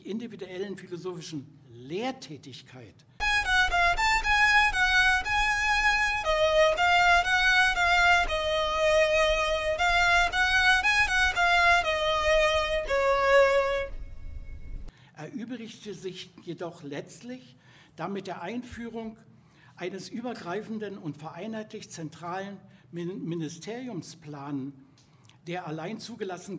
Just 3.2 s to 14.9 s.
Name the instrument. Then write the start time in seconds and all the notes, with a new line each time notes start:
violin
3.20 G#5
3.44 F#5
3.70 F5
3.97 A5
4.23 G#5
4.72 F#5
5.24 G#5
6.23 D#5
6.77 F5
7.24 F#5
7.75 F5
8.28 D#5
9.78 F5
10.32 F#5
10.83 G#5
11.07 F#5
11.35 F5
11.83 D#5
12.87 C#5